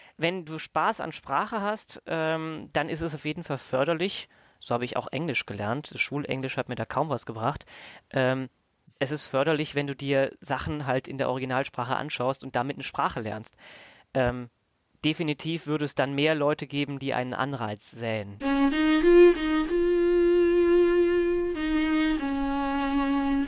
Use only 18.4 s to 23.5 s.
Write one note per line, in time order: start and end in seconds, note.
18.41 18.71 C#4
18.71 19.02 D#4
19.02 19.34 F4
19.35 19.67 D#4
19.68 21.55 F4
21.55 22.18 D#4
22.19 23.45 C#4